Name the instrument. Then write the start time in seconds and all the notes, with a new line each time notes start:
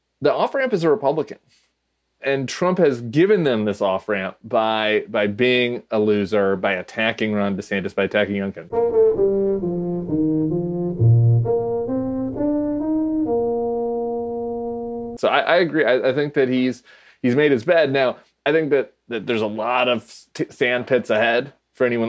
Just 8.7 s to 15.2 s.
tuba
8.72 A#3
8.91 A3
9.16 G3
9.61 F3
10.08 D#3
10.50 F3
10.99 A#2
11.44 A#3
11.87 C4
12.36 D4
12.80 D#4
13.25 A#3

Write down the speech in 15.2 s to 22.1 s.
So I, I agree. I, I, think that he's he's made his bed. Now I think that that there's a lot of t- sand pits ahead for anyone